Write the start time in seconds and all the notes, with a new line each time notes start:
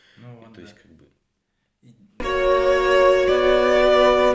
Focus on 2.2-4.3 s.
2.20 A#3 F#4 C#5
3.26 B3 D5
3.82 B4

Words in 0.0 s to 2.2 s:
Ну, И то есть, да. как бы, И